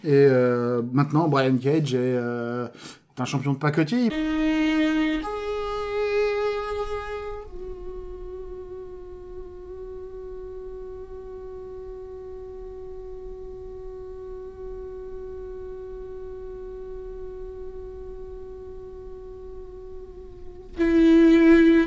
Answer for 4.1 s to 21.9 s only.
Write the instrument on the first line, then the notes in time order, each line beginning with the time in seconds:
viola
4.10 D#4
5.23 G#4
7.43 F#4
20.77 E4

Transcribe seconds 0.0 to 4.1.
Et euh, maintenant Brian Cage est, euh, est un champion de pacotille,